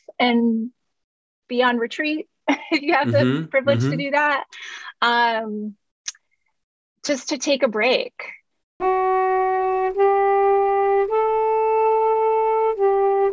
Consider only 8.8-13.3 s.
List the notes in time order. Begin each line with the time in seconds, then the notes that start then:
8.80 F#4
9.93 G4
11.07 A4
12.75 G4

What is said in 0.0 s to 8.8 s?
and be on retreat if you have mm-hmm. the privilege mm-hmm. to do that. Um, just to take a break